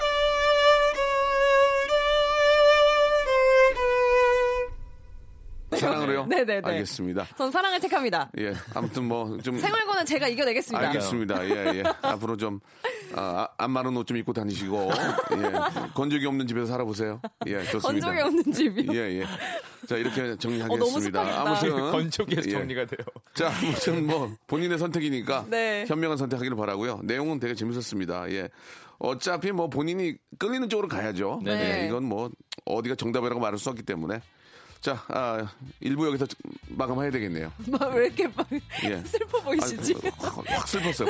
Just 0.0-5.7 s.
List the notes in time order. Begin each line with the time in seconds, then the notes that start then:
0.00 D5
0.95 C#5
1.88 D5
3.26 C5
3.75 B4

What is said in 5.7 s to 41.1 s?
아, 사랑으로요? 네네네. 알겠습니다. 전 사랑을 택합니다. 예, 아무튼 뭐, 좀. 생활고는 제가 이겨내겠습니다. 알겠습니다. 예, 예. 앞으로 좀, 아, 안 마른 옷 좀 입고 다니시고, 예. 건조기 없는 집에서 살아보세요. 예, 좋습니다. 건조기 없는 집이요. 예, 예. 자, 이렇게 어, 정리하겠습니다. 습하겠다. 아무튼. 건조기에서 예. 정리가 돼요. 자, 아무튼 뭐, 본인의 선택이니까. 네. 현명한 선택하기를 바라고요 내용은 되게 재밌었습니다. 예. 어차피 뭐 본인이 끌리는 쪽으로 가야죠. 네. 예, 이건 뭐, 어디가 정답이라고 말할 수 없기 때문에. 자, 아, 일부 여기서 마감해야 되겠네요. 막 왜 이렇게 막 예. 슬퍼 보이시지? 아, 확, 확 슬펐어요.